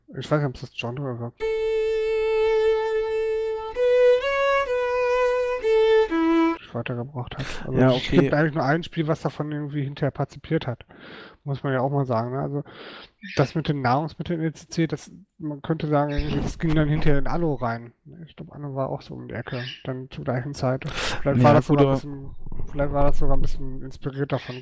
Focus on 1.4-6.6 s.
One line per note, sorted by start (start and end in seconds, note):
1.40 3.74 A4
3.75 4.20 B4
4.20 4.66 C#5
4.66 5.60 B4
5.62 6.09 A4
6.10 6.57 E4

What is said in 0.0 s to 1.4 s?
Ich weiß nicht, ob es das Genre überhaupt